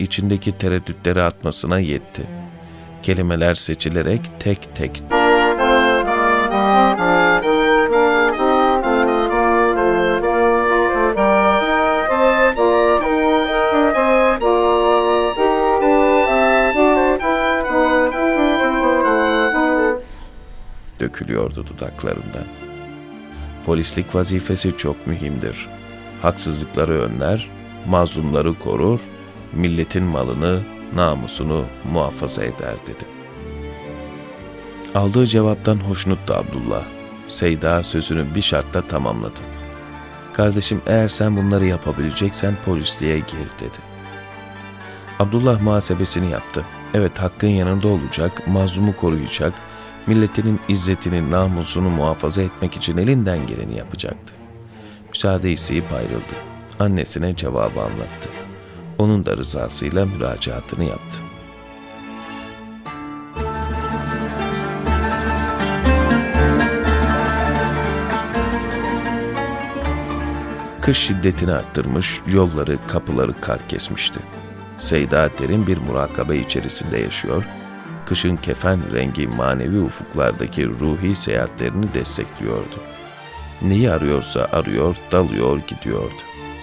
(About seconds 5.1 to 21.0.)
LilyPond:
<<
  \new Staff \with { instrumentName = "oboe" } { \time 4/4 \tempo 4 = 129 ais'4 c''4 d''4 dis''4 | f''4 g''4 f''4 dis''4 | f''8 dis''8 d''4 c''4 d''4~ | d''4 g''2 a''4 |
ais''4 g''2 gis''4 | ais''2. a''4~ | a''2 g''4 fis''4 | g''2 fis''2 | }
  \new Staff \with { instrumentName = "flute" } { \time 4/4 f'2. g'4 | gis'4 ais'4. gis'8 g'4 | f'1 | ais'8 c''8 d''4 dis''2 |
d''4 ais'4 dis''2 | d''2 ais'4 b'4 | e''4 d''8 c''8 b'2~ | b'4 c''2 b'8 a'8 | }
  \new Staff \with { instrumentName = "saxophone" } { \time 4/4 d'4 c'4 ais4. c'8 | d'4 dis'4 d'4 dis'4 | c'4 ais4 f4 ais4 | f'4 ais'2 c''4 |
f'4 dis'4 ais'4 c''4 | f'2 g'2~ | g'4 fis'4 e'4 dis'4 | e'2. dis'4 | }
  \new Staff \with { instrumentName = "bassoon" } { \time 4/4 ais4 a4 gis4 g4 | f4 dis4 ais4 c'4 | a4 ais4 a4 ais4~ | ais8 a8 g4 dis'4 c'4 |
ais4 dis'4. d'8 c'4 | ais2 dis'4 d'4 | c'4 d'4 e'4 b4 | e'8 d'8 c'8 b8 a4 b4 | }
>>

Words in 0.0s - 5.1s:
içindeki tereddütleri atmasına yetti. Kelimeler seçilerek tek tek